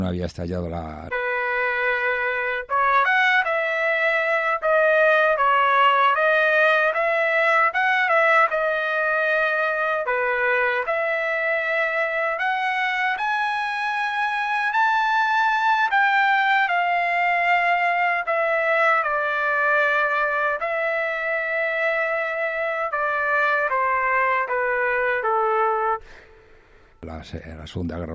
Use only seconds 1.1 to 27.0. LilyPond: \new Staff \with { instrumentName = "trumpet" } { \time 4/4 \tempo 4 = 77 b'2 cis''8 fis''8 e''4~ | e''8 dis''4 cis''4 dis''4 e''8~ | e''8 fis''8 e''8 dis''2 b'8~ | b'8 e''2 fis''4 gis''8~ |
gis''4. a''4. g''4 | f''2 e''4 d''4~ | d''4 e''2. | d''4 c''4 b'4 a'4 | }